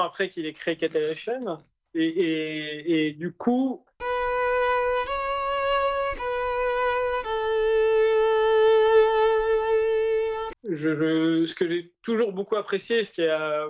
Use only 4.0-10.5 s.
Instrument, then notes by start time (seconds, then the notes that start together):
violin
4.00 B4
5.06 C#5
6.18 B4
7.23 A4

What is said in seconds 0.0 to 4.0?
après qu'il ait créé Catalation. Et, et, et, du coup,